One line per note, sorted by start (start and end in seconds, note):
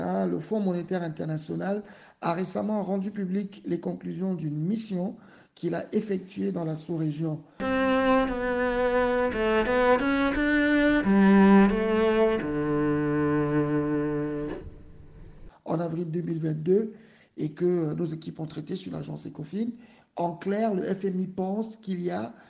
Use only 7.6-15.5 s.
7.60 8.28 C4
8.28 9.31 B3
9.32 9.66 A3
9.66 9.99 B3
9.99 10.33 C#4
10.35 11.04 D4
11.04 11.69 G3
11.69 12.38 A3
12.41 14.48 D3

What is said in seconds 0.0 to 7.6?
Hein. Le Fonds monétaire international a récemment rendu public les conclusions d'une mission qu'il a effectuée dans la sous-région